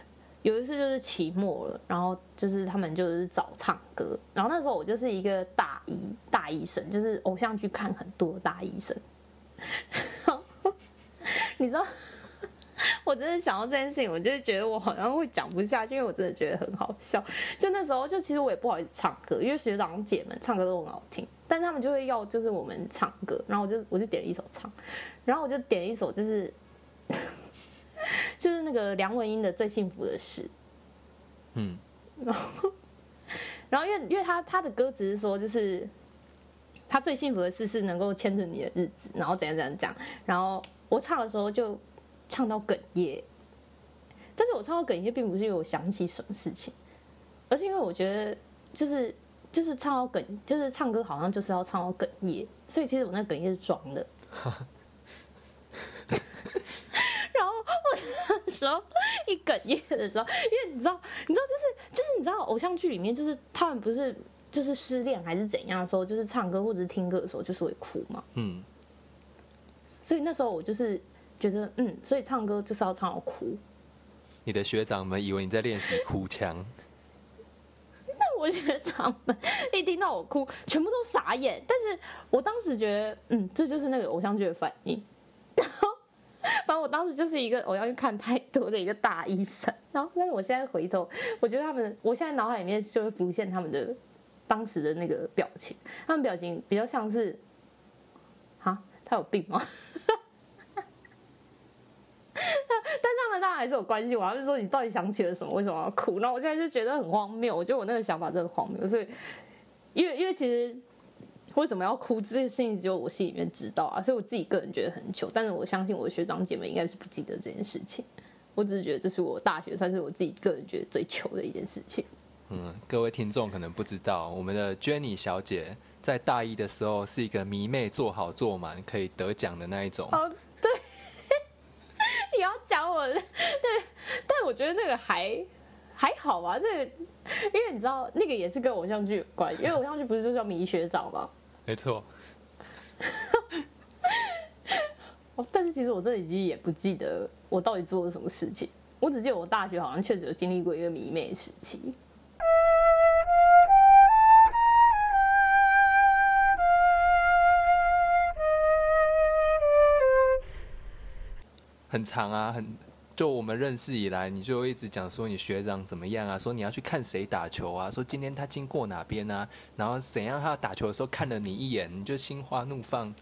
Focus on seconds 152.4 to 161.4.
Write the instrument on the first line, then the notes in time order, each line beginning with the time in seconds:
flute
152.40 E5
153.24 F5
153.67 G5
154.07 A5
154.52 A#5
154.92 G#5
155.11 G5
156.57 F5
158.35 D#5
159.60 D5
159.99 C5